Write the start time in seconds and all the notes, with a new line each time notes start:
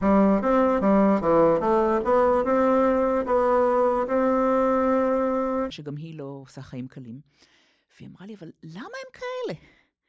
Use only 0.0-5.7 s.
0.01 G3
0.41 C4
0.80 G3
1.21 E3
1.59 A3
2.04 B3
2.44 C4
3.25 B3
4.07 C4